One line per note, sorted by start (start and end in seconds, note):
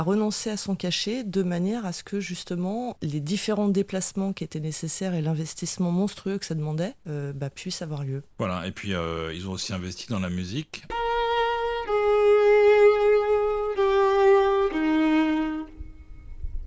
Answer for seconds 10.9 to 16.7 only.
10.90 11.85 A#4
11.85 13.75 G#4
13.75 14.70 G4
14.71 15.67 D#4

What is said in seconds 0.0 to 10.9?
renoncé à son cachet de manière à ce que justement les différents déplacements qui étaient nécessaires et l'investissement monstrueux que ça demandait euh, bah, puissent avoir lieu. Voilà, et puis euh, ils ont aussi investi dans la musique